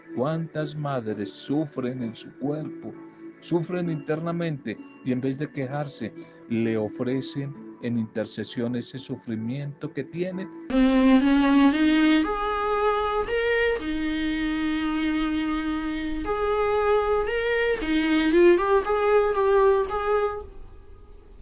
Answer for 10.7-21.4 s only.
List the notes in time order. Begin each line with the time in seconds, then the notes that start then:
10.70 C4
11.20 C#4
11.72 D#4
12.23 G#4
13.27 A#4
13.79 D#4
16.25 G#4
17.27 A#4
17.81 D#4
18.32 F4
18.57 G4
18.84 G#4
19.34 G4
19.89 G#4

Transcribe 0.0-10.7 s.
¿Cuántas madres sufren en su cuerpo, sufren internamente y en vez de quejarse, le ofrecen en intercesión ese sufrimiento que tienen